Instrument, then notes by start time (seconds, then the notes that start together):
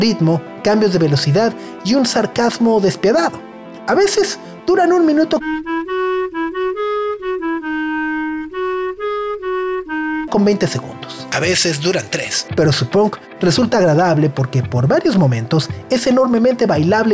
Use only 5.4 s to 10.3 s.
clarinet
5.40 D#4
5.63 E4
5.85 F#4
6.31 E4
6.51 F#4
6.73 G#4
7.19 F#4
7.38 E4
7.60 D#4
8.49 F#4
8.97 G#4
9.38 F#4
9.85 D#4